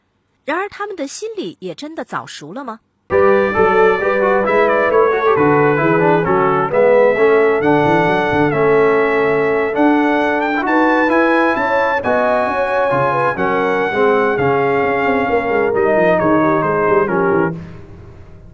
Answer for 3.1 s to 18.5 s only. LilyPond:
<<
  \new Staff \with { instrumentName = "trumpet" } { \time 4/4 \tempo 4 = 133 d''2. e''8 d''8 | cis''4 b'2 a'4 | e''2 fis''2 | e''2~ e''8. fis''4~ fis''16~ |
fis''16 g''8 a''4 gis''4 a''4 gis''16~ | gis''2~ gis''8. fis''4~ fis''16~ | fis''4 f''2. | dis''4 cis''4 c''4 ais'4 | }
  \new Staff \with { instrumentName = "horn" } { \time 4/4 b'4 a'4 b'2~ | b'8 a'4. gis'4 fis'4 | b'4 a'2.~ | a'1~ |
a'8. b'2 cis''4 dis''16~ | dis''8. cis''4. b'8 ais'4~ ais'16 | gis'2. ais'4~ | ais'4 gis'8 g'8 gis'4 g'4 | }
  \new Staff \with { instrumentName = "trombone" } { \time 4/4 g'4 a'4 g'8 fis'8 e'4~ | e'8 fis'16 g'16 fis'4 e'8 d'8 cis'4 | b4 cis'4 d'2 | cis'2~ cis'8. d'4~ d'16~ |
d'8 e'16 fis'4 e'2 fis'16~ | fis'4.~ fis'16 f'4 cis'4~ cis'16 | c'4 cis'2. | dis'2. cis'4 | }
  \new Staff \with { instrumentName = "tuba" } { \time 4/4 g4 fis4 g4 gis4 | a4 d4 e4 fis4 | gis4 a4 d8 e8 fis8 d8 | a2~ a8. d'4~ d'16~ |
d'8. dis'4 e'4 cis'4 b16~ | b8. cis'4 cis4 fis4~ fis16 | gis4 cis4 cis'8 c'8 ais8 gis8 | g8 f8 dis4 gis8 g8 f8 e8 | }
>>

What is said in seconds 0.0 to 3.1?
然而，他们的心理也真的早熟了吗？